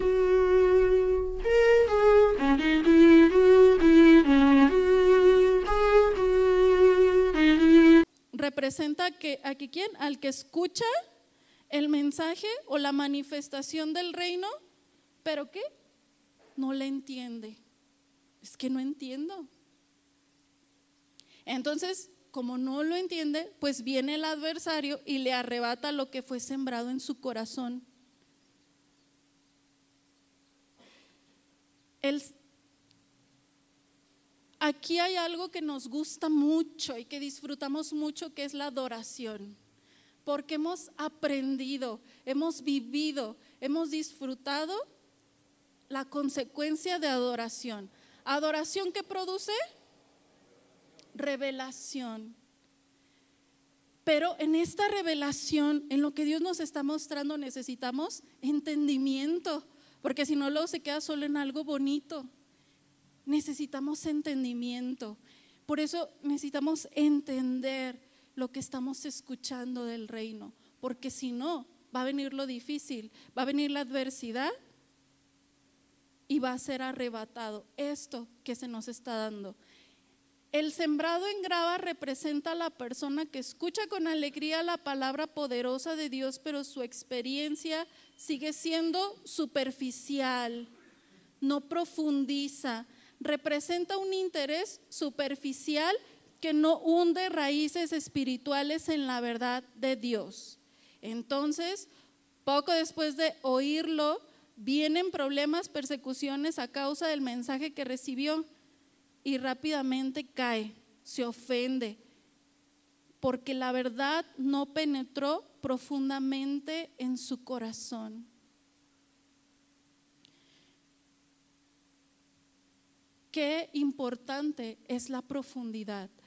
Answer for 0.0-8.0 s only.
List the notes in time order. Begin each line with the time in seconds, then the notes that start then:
0.00 F#4
1.44 A#4
1.88 G#4
2.38 C#4
2.58 D#4
2.85 E4
3.30 F#4
3.80 E4
4.24 C#4
4.69 F#4
5.66 G#4
6.16 F#4
7.34 D#4
7.57 E4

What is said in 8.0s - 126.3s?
representa que, ¿a quién? Al que escucha el mensaje o la manifestación del reino, pero ¿qué? No le entiende. Es que no entiendo. Entonces, como no lo entiende, pues viene el adversario y le arrebata lo que fue sembrado en su corazón. Aquí hay algo que nos gusta mucho y que disfrutamos mucho, que es la adoración. Porque hemos aprendido, hemos vivido, hemos disfrutado la consecuencia de adoración. ¿Adoración que produce? Revelación. Pero en esta revelación, en lo que Dios nos está mostrando, necesitamos entendimiento, porque si no, luego se queda solo en algo bonito. Necesitamos entendimiento. Por eso necesitamos entender lo que estamos escuchando del reino, porque si no, va a venir lo difícil, va a venir la adversidad y va a ser arrebatado esto que se nos está dando. El sembrado en grava representa a la persona que escucha con alegría la palabra poderosa de Dios, pero su experiencia sigue siendo superficial, no profundiza, representa un interés superficial que no hunde raíces espirituales en la verdad de Dios. Entonces, poco después de oírlo, vienen problemas, persecuciones a causa del mensaje que recibió y rápidamente cae, se ofende, porque la verdad no penetró profundamente en su corazón. Qué importante es la profundidad.